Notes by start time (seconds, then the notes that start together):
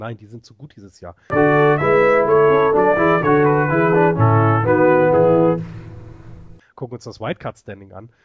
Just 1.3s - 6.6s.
1.30 D3 F#4 A4 D5
1.77 G#3 E4 B4 E5
2.25 A3 A4 C#5
2.49 C#4
2.72 F#3 D4 D5
2.96 E3 E4 G#4
3.22 D3 F#4 A4 C#5
3.44 B4
3.69 E3 E4 G#4
3.93 D4
4.15 A2 C#4 E4 A4
4.62 D#3 B3 F#4 B4
5.10 E3 E4 G#4